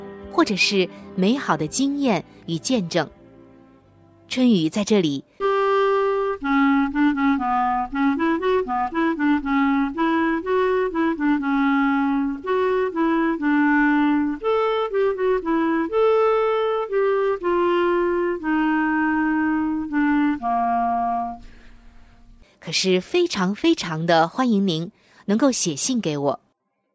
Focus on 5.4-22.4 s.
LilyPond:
\new Staff \with { instrumentName = "clarinet" } { \time 4/4 \tempo 4 = 120 g'2 cis'4 d'8 cis'8 | b4 cis'8 e'8 fis'8 b8 e'8 d'8 | cis'4 e'4 fis'4 e'8 d'8 | cis'2 fis'4 e'4 |
d'2 a'4 g'8 fis'8 | e'4 a'2 g'4 | f'2 dis'2~ | dis'4 d'4 ais2 | }